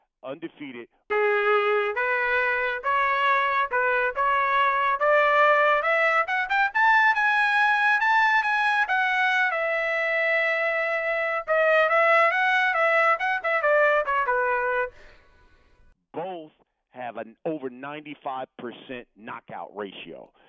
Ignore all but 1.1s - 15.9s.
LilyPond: \new Staff \with { instrumentName = "trumpet" } { \time 4/4 \tempo 4 = 139 gis'2 b'2 | cis''2 b'4 cis''4~ | cis''4 d''2 e''4 | fis''8 g''8 a''4 gis''2 |
a''4 gis''4 fis''4. e''8~ | e''1 | dis''4 e''4 fis''4 e''4 | fis''8 e''8 d''4 cis''8 b'4. | }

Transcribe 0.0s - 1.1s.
undefeated,